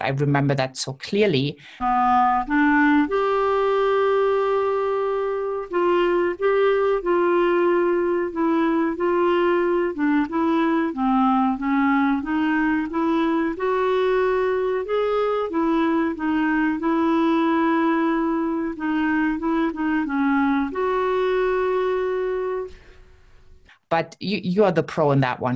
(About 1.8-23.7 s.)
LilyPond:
\new Staff \with { instrumentName = "clarinet" } { \time 4/4 \tempo 4 = 92 b4 d'4 g'2~ | g'2 f'4 g'4 | f'2 e'4 f'4~ | f'8 d'8 e'4 c'4 cis'4 |
dis'4 e'4 fis'2 | gis'4 e'4 dis'4 e'4~ | e'2 dis'4 e'8 dis'8 | cis'4 fis'2. | }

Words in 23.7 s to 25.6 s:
But you, you are the pro in that one.